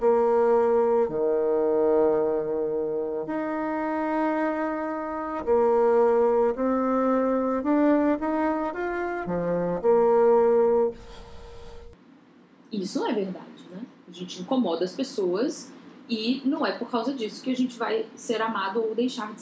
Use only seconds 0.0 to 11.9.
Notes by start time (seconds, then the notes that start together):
0.00 A#3
1.08 D#3
3.26 D#4
5.45 A#3
6.55 C4
7.63 D4
8.20 D#4
8.73 F4
9.26 F3
9.81 A#3